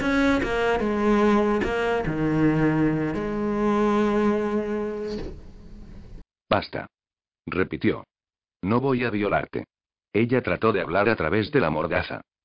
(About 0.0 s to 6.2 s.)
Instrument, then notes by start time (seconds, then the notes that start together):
cello
0.00 C#4
0.42 A#3
0.79 G#3
1.63 A#3
2.06 D#3
3.14 G#3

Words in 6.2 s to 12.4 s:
Basta. Repitió. No voy a violarte. Ella trató de hablar a través de la mordaza.